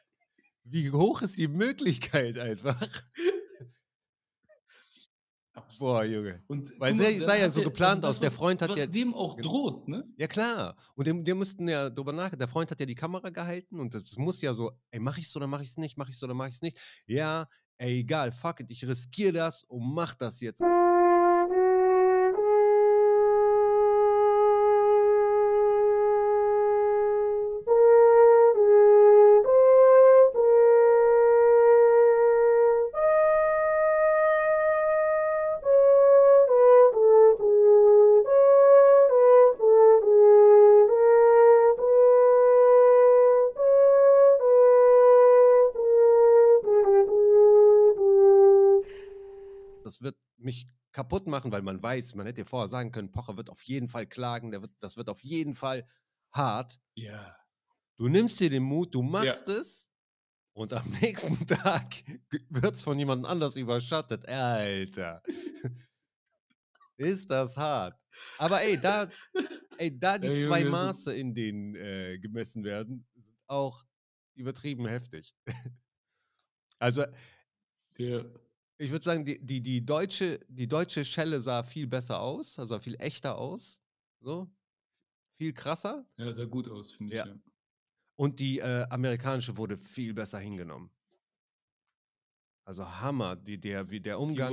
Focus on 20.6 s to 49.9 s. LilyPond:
\new Staff \with { instrumentName = "horn" } { \time 4/4 \tempo 4 = 68 f'4 fis'4 gis'2~ | gis'1 | ais'4 gis'4 c''4 ais'4~ | ais'2 dis''2~ |
dis''4 cis''4 b'8 a'8 gis'4 | cis''4 b'8 a'8 gis'4 ais'4 | b'2 cis''4 b'4~ | b'8 ais'4 gis'16 g'16 gis'4 g'4 | }